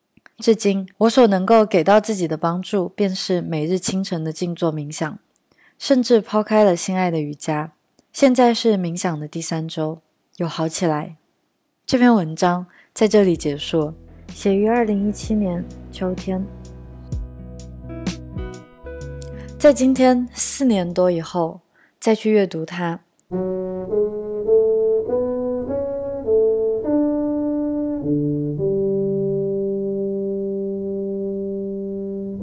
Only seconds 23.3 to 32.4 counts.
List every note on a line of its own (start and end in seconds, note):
23.31 23.89 F#3
23.89 24.45 G#3
24.45 25.04 A3
25.08 25.67 B3
25.67 26.24 C#4
26.24 26.83 A3
26.84 28.01 D4
28.02 28.57 D3
28.57 32.40 G3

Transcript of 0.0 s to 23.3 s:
至今，我所能够给到自己的帮助，便是每日清晨的静坐冥想，甚至抛开了心爱的瑜伽。现在是冥想的第三周，有好起来。这篇文章在这里结束，写于二零一七年秋天。在今天四年多以后再去阅读它，